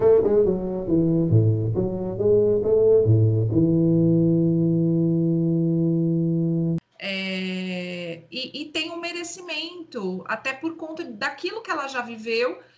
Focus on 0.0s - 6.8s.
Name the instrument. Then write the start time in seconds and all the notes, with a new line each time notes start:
tuba
0.00 A3
0.23 G#3
0.45 F#3
0.87 E3
1.30 A2
1.75 F#3
2.18 G#3
2.63 A3
3.04 A2
3.51 E3